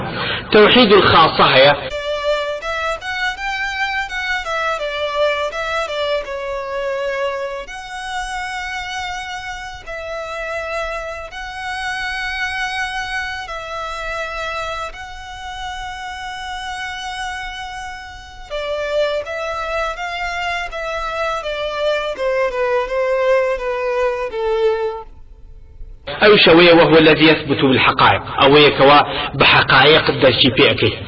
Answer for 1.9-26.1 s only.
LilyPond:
\new Staff \with { instrumentName = "violin" } { \time 4/4 \tempo 4 = 83 d''4 e''8 fis''8 g''4 fis''8 e''8 | d''4 e''8 d''8 cis''2 | fis''2. e''4~ | e''4 fis''2. |
e''2 fis''2~ | fis''2. d''4 | e''4 f''4 e''4 d''4 | c''8 b'8 c''4 b'4 a'4 | }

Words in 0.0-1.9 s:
توحيد الخاصة هي